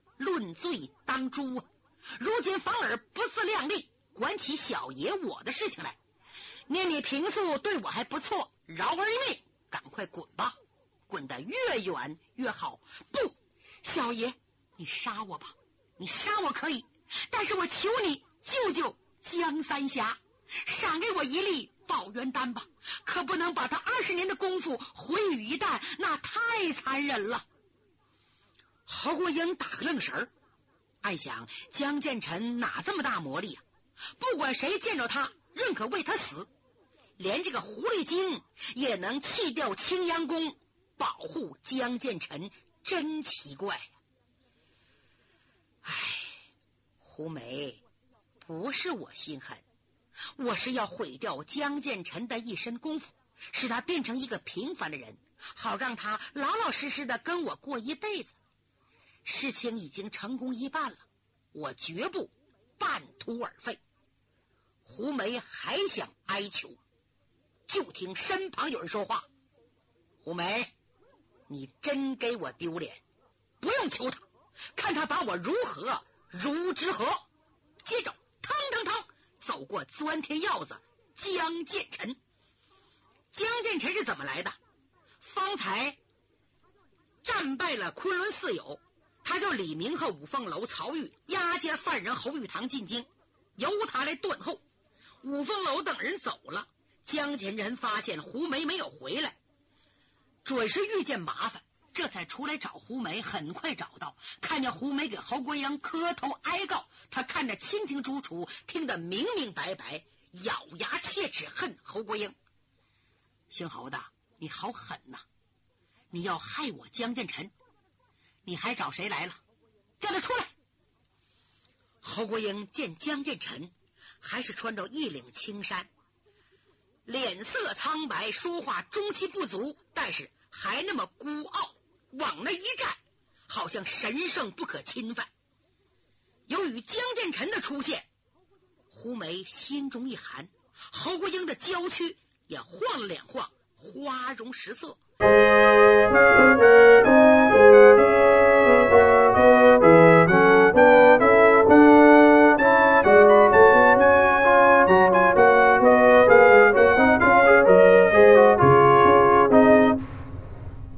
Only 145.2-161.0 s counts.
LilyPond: <<
  \new Staff \with { instrumentName = "trumpet" } { \time 4/4 \tempo 4 = 130 dis''2 f''4 fis''4 | gis''4. fis''8 e''2~ | e''4 dis''4 e''4 fis''4 | g''4 e''4 fis''2 |
a''4 fis''8 b''8 a''4 gis''4~ | gis''4 ais''8 gis''8 fis''4 dis''4 | f''4 fis''4 f''4 dis''4~ | dis''4 cis''2 dis''4 | }
  \new Staff \with { instrumentName = "horn" } { \time 4/4 c''2 cis''2 | dis''4 c''4 cis''2~ | cis''4 b'2 a'4 | b'4 a'2. |
cis''4 d''4 cis''2~ | cis''2. b'4~ | b'4 cis''8 dis''8 cis''2 | c''4 gis'2. | }
  \new Staff \with { instrumentName = "trombone" } { \time 4/4 gis'2. ais'4 | dis'4 gis'2. | fis'2 gis'4 cis'4 | d'4 e'4 d'2 |
e'4 fis'2. | f'4 fis'8 f'8 fis'2 | gis'4 fis'8 dis'8 f'8 gis'8 ais'4 | gis'8 fis'8 f'2 dis'4 | }
  \new Staff \with { instrumentName = "tuba" } { \time 4/4 gis2 cis'8 c'8 ais4 | c'4 gis4 cis'4. b8 | ais4 b4 e4 fis4 | b4 cis'4 d'2 |
cis'4 gis4 a8 b8 cis'4~ | cis'4 fis4 ais4 b4 | ais8 gis8 ais8 c'8 cis'4 fis4 | gis4 cis4 cis'4 c'4 | }
>>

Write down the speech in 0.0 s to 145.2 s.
论罪当诛啊！如今反而不自量力，管起小爷我的事情来。念你平素对我还不错，饶儿一命，赶快滚吧！滚得越远越好！不，小爷，你杀我吧，你杀我可以，但是我求你救救江三侠，赏给我一粒保元丹吧，可不能把他二十年的功夫毁于一旦，那太残忍了。侯国英打个愣神儿，暗想：江建成哪这么大魔力啊？不管谁见着他，认可为他死，连这个狐狸精也能弃掉青阳宫。保护江建成真奇怪呀！唉，胡梅，不是我心狠，我是要毁掉江建成的一身功夫，使他变成一个平凡的人，好让他老老实实的跟我过一辈子。事情已经成功一半了，我绝不半途而废。胡梅还想哀求，就听身旁有人说话：“胡梅。”你真给我丢脸！不用求他，看他把我如何如之何。接着，腾腾腾走过钻天鹞子江建成。江建成是怎么来的？方才战败了昆仑四友，他叫李明和五凤楼曹玉押解犯人侯玉堂进京，由他来断后。五凤楼等人走了，江建成发现胡梅没有回来。准是遇见麻烦，这才出来找胡梅。很快找到，看见胡梅给侯国英磕头哀告，他看着清清楚楚，听得明明白白，咬牙切齿，恨侯国英。姓侯的，你好狠呐！你要害我江建成，你还找谁来了？叫他出来！侯国英见江建成还是穿着一领青衫。脸色苍白，说话中气不足，但是还那么孤傲，往那一站，好像神圣不可侵犯。由于江建成的出现，胡梅心中一寒，侯国英的娇躯也晃了两晃，花容失色，